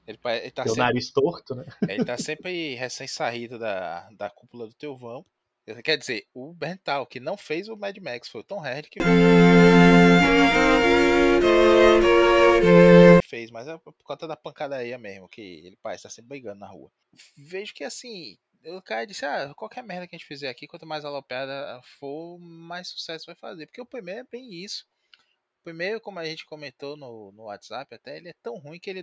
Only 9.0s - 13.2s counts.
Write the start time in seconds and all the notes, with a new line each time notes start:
9.00 F3 C4 A4 F5
10.19 C#4 A#4
10.25 A#3
10.51 C4 D#4
10.81 C#4 F4
11.40 A3 C5 D#5
12.01 A#3 A#4 C#5
12.60 F3 A4 C5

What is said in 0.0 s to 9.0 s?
Ele, ele tá Tem sempre, o nariz torto, né? Ele tá sempre recém-saído da, da cúpula do Teovão. Quer dizer, o Berntal, que não fez o Mad Max, foi o Tom Hardy que